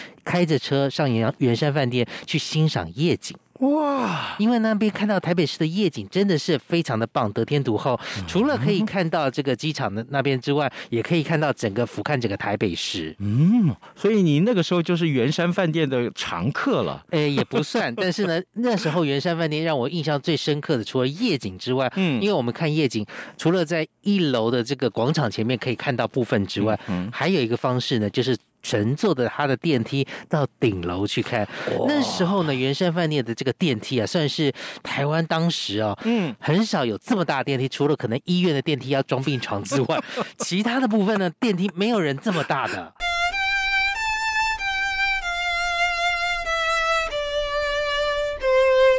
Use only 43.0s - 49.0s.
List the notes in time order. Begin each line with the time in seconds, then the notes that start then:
43.00 F5
43.32 G5
43.94 A5
44.58 G5
45.21 F5
46.45 E5
47.10 D5
48.41 C5